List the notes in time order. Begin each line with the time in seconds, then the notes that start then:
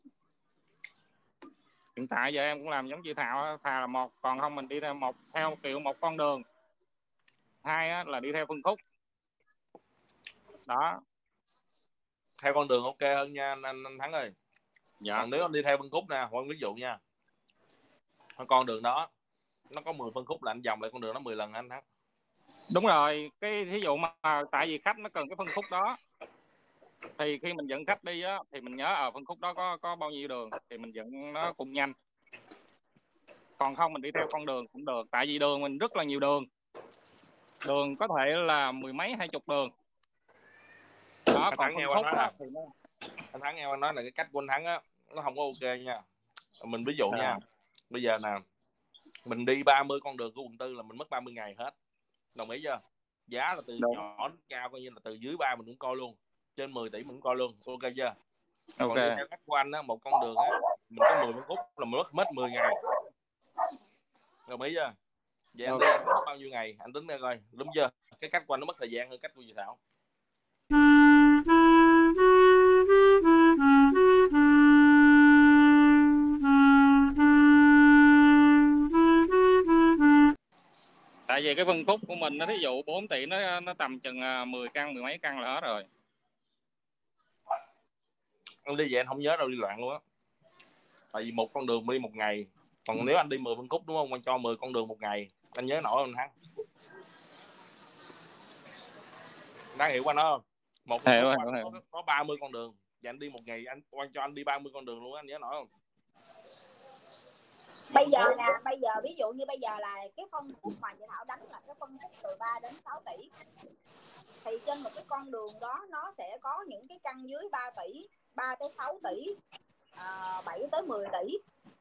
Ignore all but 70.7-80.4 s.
70.71 D4
71.45 E4
72.14 F#4
72.85 G4
73.21 E4
73.56 C#4
73.91 F#4
74.30 D4
76.39 C#4
77.15 D4
78.90 E4
79.27 F#4
79.64 E4
79.96 D4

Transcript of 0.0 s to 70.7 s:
hiện tại giờ em cũng làm giống chị Thảo thà là một còn không mình đi theo một theo kiểu một con đường. Hai á, là đi theo phân khúc. Đó. Theo con đường ok hơn nha anh, anh, anh Thắng ơi. Dạ. Còn nếu anh đi theo phân khúc nè Hoàng ví dụ nha. Con đường đó nó có 10 phân khúc là anh vòng lại con đường đó 10 lần anh Thắng? Đúng rồi cái thí dụ mà tại vì khách nó cần cái phân khúc đó thì khi mình dẫn khách đi á thì mình nhớ ở phân khúc đó có có bao nhiêu đường thì mình dẫn nó cũng nhanh. Còn không mình đi theo con đường cũng được tại vì đường mình rất là nhiều đường. Đường có thể là mười mấy hai chục đường. Đó Anh còn phân khúc nè. thì nó anh Thắng nghe anh nói là cái cách của anh Thắng á nó không có ok nha. Mình ví dụ À. nha bây giờ nè mình đi 30 con đường của quận tư là mình mất 30 ngày hết. Đồng ý chưa? Giá là từ Đúng. nhỏ đến cao coi như là từ dưới ba mình cũng coi luôn trên 10 tỷ mình cũng coi luôn. Ok chưa? Còn ok. nếu theo cách của anh á một con đường á mình có 10 phân khúc là mình mất mất 10 ngày. Đồng ý chưa? Vậy anh Ok. đi anh mất bao nhiêu ngày? Anh tính ra coi đúng chưa? Cái cách của anh nó mất thời gian hơn cách của chị Thảo.